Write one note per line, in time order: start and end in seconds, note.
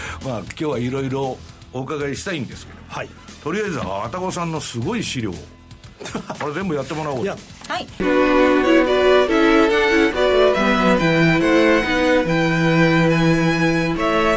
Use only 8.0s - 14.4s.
8.00 9.28 B3
8.00 8.65 D4
8.00 8.85 F#4
8.00 8.63 B4
8.63 8.85 E4
8.63 8.84 C#5
8.85 9.27 F#4
8.85 9.27 B4
8.85 9.29 D5
9.27 9.70 C#4
9.27 9.70 E4
9.27 10.12 A4
9.27 9.69 E5
9.69 9.90 D4
9.69 10.12 F#5
9.90 10.11 C#4
9.90 10.11 E4
10.12 10.31 B3
10.12 10.55 F#4
10.12 11.40 B4
10.12 10.53 D5
10.31 10.52 A3
10.53 10.76 G3
10.53 10.99 B3
10.53 10.96 E5
10.76 10.98 F#3
10.99 11.40 E3
10.99 11.82 E4
10.99 11.40 G5
11.40 11.83 A3
11.40 11.83 C5
11.40 12.25 F#5
11.82 12.24 B3
11.82 12.24 D#4
11.82 13.95 B4
12.24 13.95 E3
12.24 14.36 E4
12.24 13.09 G5
13.09 13.94 G#5
13.95 14.36 A3
13.95 14.36 C#5
13.95 14.36 E5